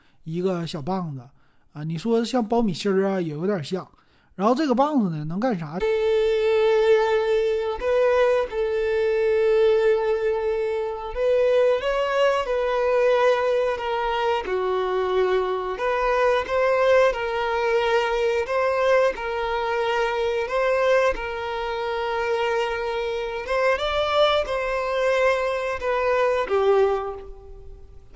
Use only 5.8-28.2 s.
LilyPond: \new Staff \with { instrumentName = "violin" } { \time 4/4 \tempo 4 = 90 a'2. b'4 | a'1 | b'4 cis''4 b'2 | ais'4 fis'2 b'4 |
c''4 ais'2 c''4 | ais'2 c''4 ais'4~ | ais'2~ ais'8 c''8 d''4 | c''2 b'4 g'4 | }